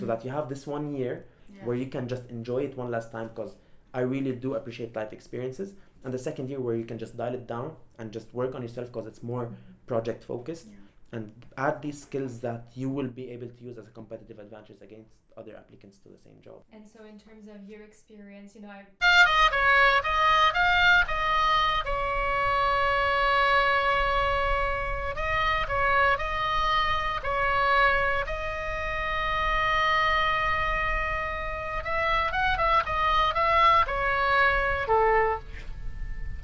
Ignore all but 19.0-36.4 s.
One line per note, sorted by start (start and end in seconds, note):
19.01 19.25 F5
19.25 19.50 D#5
19.51 20.02 C#5
20.03 20.53 D#5
20.53 21.04 F5
21.07 21.84 D#5
21.84 25.15 C#5
25.15 25.66 D#5
25.68 26.17 C#5
26.17 27.20 D#5
27.23 28.25 C#5
28.26 31.83 D#5
31.83 32.32 E5
32.32 32.57 F#5
32.57 32.83 E5
32.85 33.34 D#5
33.34 33.85 E5
33.86 34.87 C#5
34.87 35.39 A4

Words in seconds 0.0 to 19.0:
so that you have this one year yeah. where you can just enjoy it one last time because i really do appreciate life experiences and the second year where you can just dial it down and just work on yourself because it's more mm-hmm. project focused yeah and add these skills that you will be able to use as a competitive advantage against other applicants to the same job. And so, in terms of your experience, you know, I,